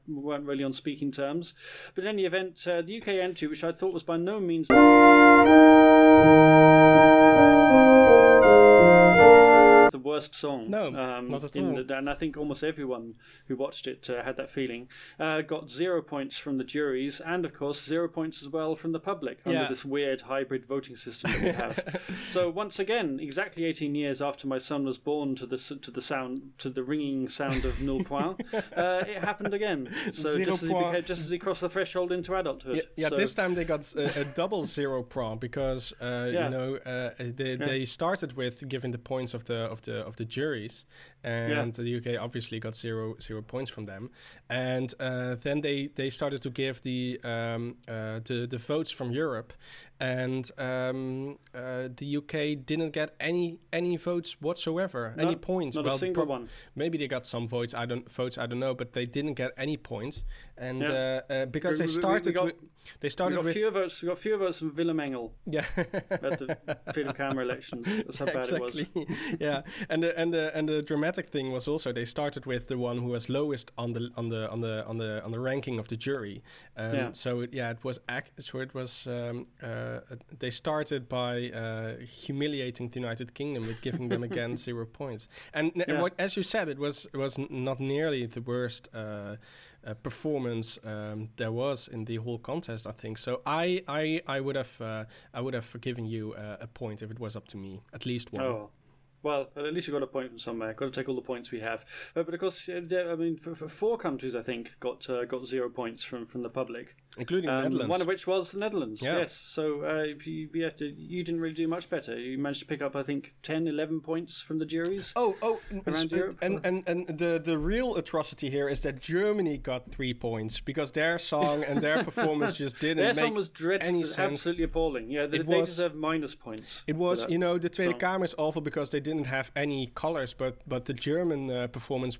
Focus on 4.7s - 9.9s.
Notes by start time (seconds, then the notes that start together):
4.70 D4 F4 A#4 F5
5.44 D#4 G5
6.20 D#3
6.94 D#4
7.35 D4
7.68 C4 C5
8.06 A#3
8.41 G#3 F5
8.78 F3
9.14 D4 A#4
9.20 A#3
9.51 G#4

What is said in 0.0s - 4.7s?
weren't really on speaking terms. But in any event, uh, the UK entry, which I thought was by no means